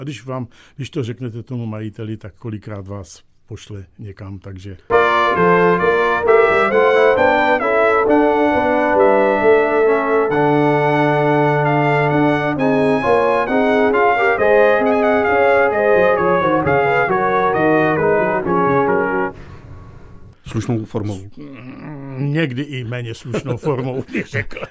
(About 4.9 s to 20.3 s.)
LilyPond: <<
  \new Staff \with { instrumentName = "trumpet" } { \time 4/4 \tempo 4 = 133 d''4 c''4 d''4 e''4 | fis''4 g''4 e''4 fis''4~ | fis''4 e''2. | fis''2. f''4 |
fis''4 gis''2 fis''4 | f''4 dis''4 fis''16 gis''16 fis''8 f''4 | dis''4 cis''4 f''4 cis''4 | dis''4 b'4 cis''4 ais'4 | }
  \new Staff \with { instrumentName = "horn" } { \time 4/4 ais'4 a'4 ais'2 | c''4. b'8 a'2 | b'2 a'2~ | a'1~ |
a'4 gis'4 cis''4 gis'4~ | gis'8 ais'8 c''4 dis''4 cis''4 | c''4 cis''8 c''8 cis''8 b'8 ais'4~ | ais'4. gis'16 fis'16 gis'4. fis'8 | }
  \new Staff \with { instrumentName = "trombone" } { \time 4/4 f'2. g'4 | f'8 e'8 d'4 e'4 d'4~ | d'2. cis'4 | d'1~ |
d'4 dis'4 f'4 dis'4 | f'8 g'8 gis'2.~ | gis'4. fis'8 gis'4 fis'4~ | fis'4 dis'4 cis'2 | }
  \new Staff \with { instrumentName = "tuba" } { \time 4/4 ais4 f4 ais4 a8 g8 | a4 b4 cis'4 d'4 | b4 g4 a2 | d1 |
d'4 c'4 ais4 c'4 | cis'4 gis4 c'4 cis'4 | gis8 fis8 f8 dis8 cis4 fis4 | dis4 gis8 fis8 f8 cis8 fis4 | }
>>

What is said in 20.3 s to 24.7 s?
Slušnou formou. Někdy i méně slušnou formou, bych řekl.